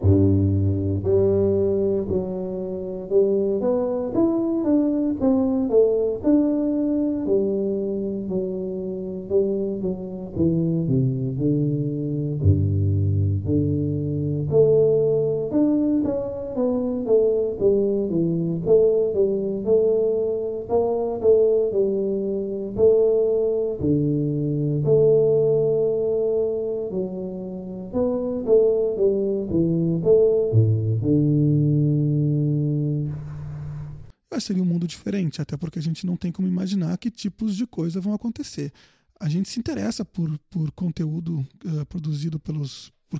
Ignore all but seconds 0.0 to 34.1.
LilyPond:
\new Staff \with { instrumentName = "tuba" } { \time 4/4 \tempo 4 = 58 g,4 g4 fis4 g8 b8 | e'8 d'8 c'8 a8 d'4 g4 | fis4 g8 fis8 e8 c8 d4 | g,4 d4 a4 d'8 cis'8 |
b8 a8 g8 e8 a8 g8 a4 | ais8 a8 g4 a4 d4 | a2 fis4 b8 a8 | g8 e8 a8 a,8 d2 | }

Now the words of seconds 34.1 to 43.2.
mas seria um mundo diferente, até porque a gente não tem como imaginar que tipos de coisa vão acontecer a gente se interessa por, por conteúdo uh, produzido pelos, por